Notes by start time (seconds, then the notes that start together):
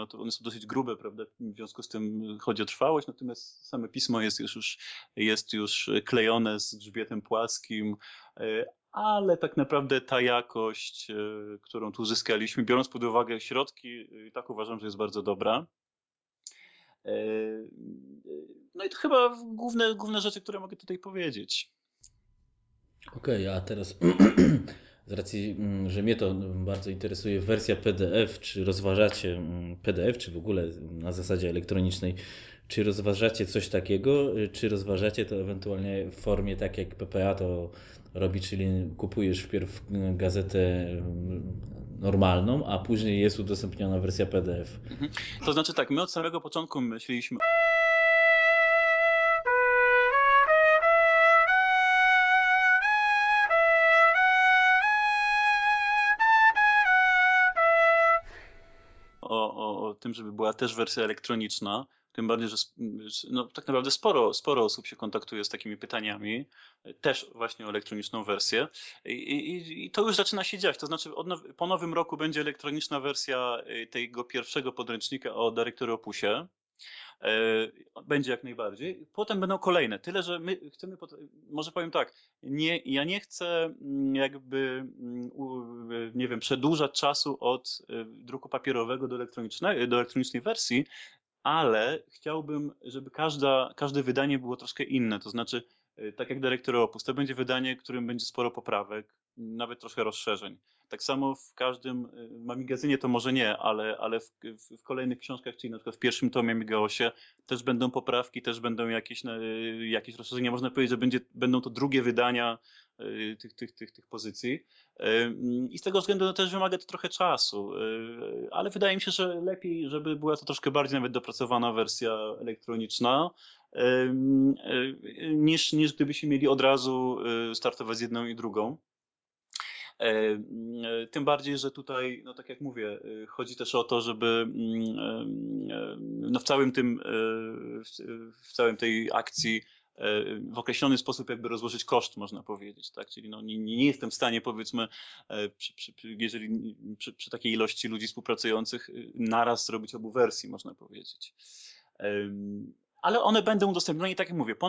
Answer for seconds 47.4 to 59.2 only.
47.40 E5
49.45 B4
50.11 C#5
50.46 D#5
50.81 E5
51.47 F#5
52.81 G#5
53.49 E5
54.14 F#5
54.81 G#5
56.19 A5
56.55 G#5
56.85 F#5
57.55 E5